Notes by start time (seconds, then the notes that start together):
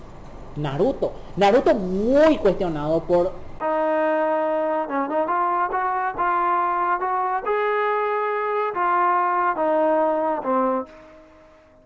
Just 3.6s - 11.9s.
3.60 D#4
4.88 C#4
5.09 D#4
5.27 F4
5.71 F#4
6.17 F4
7.00 F#4
7.45 G#4
8.74 F4
9.56 D#4
10.43 C4